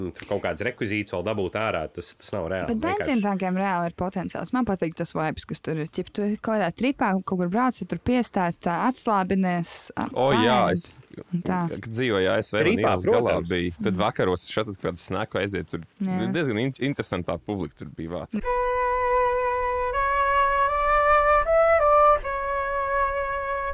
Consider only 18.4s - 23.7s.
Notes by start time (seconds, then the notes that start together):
18.43 B4
19.92 C#5
20.68 D5
21.45 E5
21.79 D5
22.23 C#5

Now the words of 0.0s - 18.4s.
un tur kaut kādas rekvizītas vēl dabūt ārā. Tas, tas nav reāli. Bet benzīntākiem reāli ir potenciāls. Man patīk tas vibes, kas tur ir. Ja tu kaut kādā tripā kaut kur brauc, ja tur piestāj, tā atslābinies. ap- O, jā, ēd. es tā. dzīvoju ASV. galā protams. bija. Tad vakaros šeit kaut kāda snaku aiziet. Tur Jā. diezgan in interesantā publika tur bija vācis.